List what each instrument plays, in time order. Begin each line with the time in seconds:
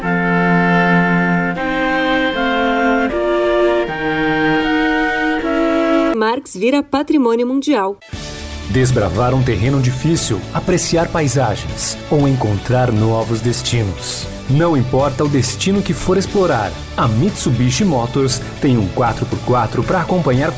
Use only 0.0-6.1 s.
0.00 cello F3, viola C4, oboe A4, clarinet F5
1.55 cello C4, viola D#4, oboe C5, clarinet G5
2.32 cello A3, viola C4, clarinet F5
3.08 cello A#3, viola F4, oboe A#4, clarinet D5
3.87 cello D#3, viola D#4, clarinet G5
4.61 cello D#4, clarinet F#5
5.41 cello C#4, viola E4, clarinet E5